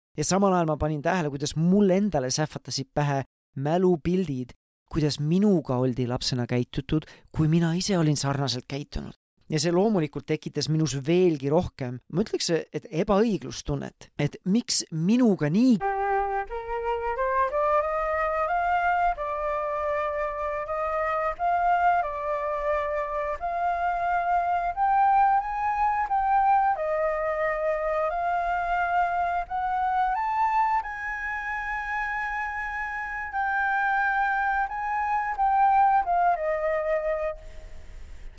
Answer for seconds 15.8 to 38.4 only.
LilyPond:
\new Staff \with { instrumentName = "flute" } { \time 4/4 \tempo 4 = 89 g'4 ais'4 c''8 d''8 dis''4 | f''4 d''2~ d''16 dis''8.~ | dis''16 f''4 d''2 f''8.~ | f''4~ f''16 g''4 gis''4 g''8.~ |
g''16 dis''2 f''4.~ f''16~ | f''16 fis''4 a''4 gis''4.~ gis''16~ | gis''2 g''2 | gis''4 g''4 f''8 dis''4. | }